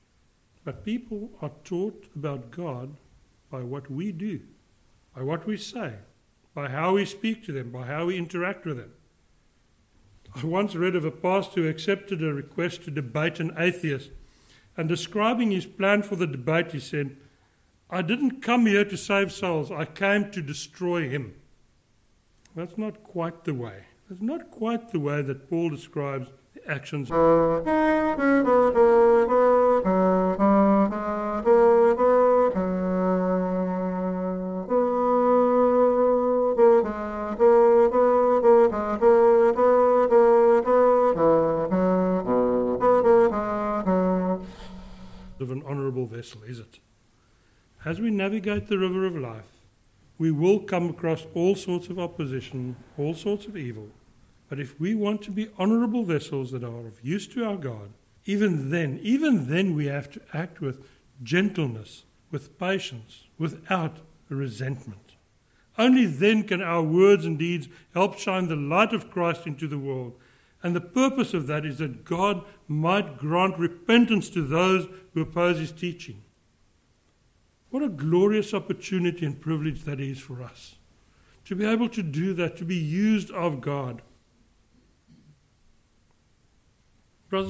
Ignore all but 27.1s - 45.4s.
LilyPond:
\new Staff \with { instrumentName = "bassoon" } { \time 4/4 \tempo 4 = 111 e4 dis'4 cis'8 b8 ais4 | b4 fis4 g4 gis4 | ais4 b4 fis2~ | fis2 b2~ |
b4. ais8 gis4 ais4 | b4 ais8 gis8 ais4 b4 | ais4 b4 e4 fis4 | b,4 b8 ais8 gis4 fis4 | }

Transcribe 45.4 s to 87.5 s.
of an honourable vessel, is it? As we navigate the river of life, we will come across all sorts of opposition, all sorts of evil. But if we want to be honourable vessels that are of use to our God, even then, even then we have to act with gentleness, with patience, without resentment. Only then can our words and deeds help shine the light of Christ into the world And the purpose of that is that God might grant repentance to those who oppose his teaching. What a glorious opportunity and privilege that is for us. To be able to do that, to be used of God. Brothers